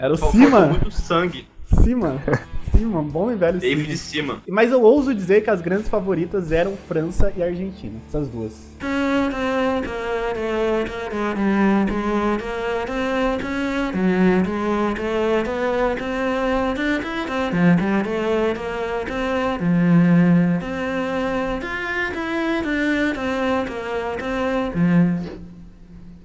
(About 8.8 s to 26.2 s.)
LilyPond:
\new Staff \with { instrumentName = "cello" } { \time 4/4 \tempo 4 = 117 cis'4 c'4 ais4 a4 | ais8 gis8 g4 gis4 ais4 | c'4 cis'4 fis4 gis4 | a4 b4 c'4. d'8 |
e'8 c'8 f8 g8 a4 ais4 | c'4 f2 c'4~ | c'4 f'4 e'4 d'4 | c'4 ais4 c'4 f4 | }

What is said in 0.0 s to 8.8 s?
era o Cima. muito sangue. Cima. Cima, bom e velho David Cima. de cima. Mas eu ouso dizer que as grandes favoritas eram França e Argentina. Essas duas.